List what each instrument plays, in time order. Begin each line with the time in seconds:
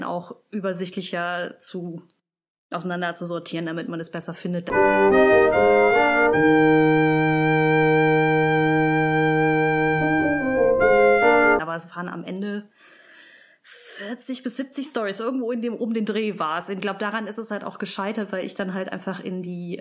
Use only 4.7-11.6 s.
4.70 tuba G3, trombone D4, horn G4, trumpet B4
5.09 tuba C4, trombone D#4, trumpet D#5
5.32 tuba A#3
5.51 tuba G#3, horn C5, trumpet F5
5.91 tuba A#3, trombone D4, horn A#4
6.32 tuba D#3, trombone D#4, trumpet G5
10.00 tuba D#4
10.21 tuba D4
10.40 tuba C4, horn C5
10.57 tuba A#3
10.79 tuba G#3, trumpet F5
11.20 tuba A#3, trombone D4, horn A#4
11.42 horn G#4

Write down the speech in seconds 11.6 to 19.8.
Aber es waren am Ende 40 bis 70 Stories, irgendwo in dem um den Dreh war es. Ich glaube, daran ist es halt auch gescheitert, weil ich dann halt einfach in die